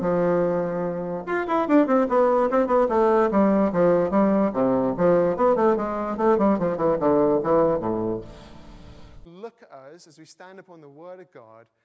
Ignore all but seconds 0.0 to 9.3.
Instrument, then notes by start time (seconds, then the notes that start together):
bassoon
0.00 F3
1.26 F4
1.47 E4
1.68 D4
1.86 C4
2.08 B3
2.50 C4
2.66 B3
2.89 A3
3.31 G3
3.72 F3
4.10 G3
4.53 C3
4.97 F3
5.36 B3
5.55 A3
5.76 G#3
6.17 A3
6.38 G3
6.59 F3
6.77 E3
6.99 D3
7.43 E3
7.79 A2